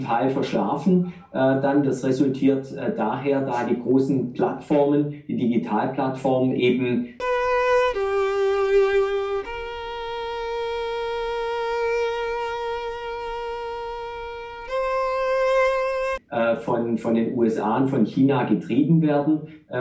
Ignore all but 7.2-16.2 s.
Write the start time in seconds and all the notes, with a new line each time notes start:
7.20 B4
7.93 G4
9.45 A#4
14.68 C5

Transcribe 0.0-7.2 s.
Teil verschlafen. Äh, dann das resultiert äh, daher, da die großen Plattformen, die Digitalplattformen eben